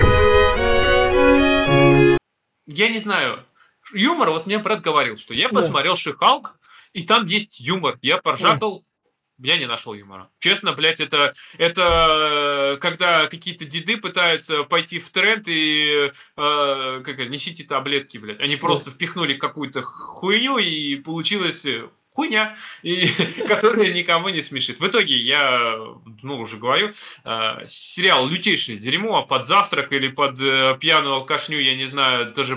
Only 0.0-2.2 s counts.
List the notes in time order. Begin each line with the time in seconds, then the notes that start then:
0.00 G#3 G#4 B4 D#5
0.55 A#3 F#4 C#5 F#5
0.84 B3
1.09 C#4 B4 G#5
1.37 D#5
1.64 C#3 F4 C#5
1.96 G#4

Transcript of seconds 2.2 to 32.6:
Я не знаю. Юмор, вот мне брат говорил, что я посмотрел. Шихалк, и там есть юмор. Я поржакал, я не нашел юмора. Честно, блядь, это, это когда какие-то деды пытаются пойти в тренд и э, как несите таблетки, блядь. Они просто впихнули какую-то хуйню и получилось хуйня, и, которая никому не смешит. В итоге я, ну, уже говорю, э, сериал лютейшее дерьмо, под завтрак или под э, пьяную алкашню, я не знаю, даже